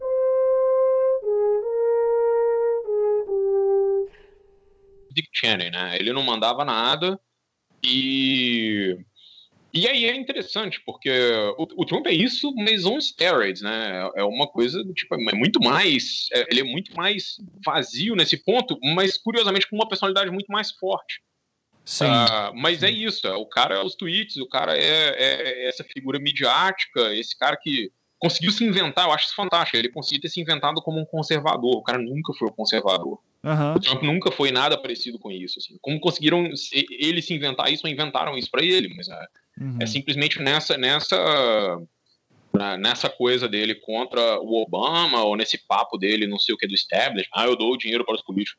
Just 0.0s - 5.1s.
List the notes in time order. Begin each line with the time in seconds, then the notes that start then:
0.00 C5
1.22 G#4
1.62 A#4
2.84 G#4
3.27 G4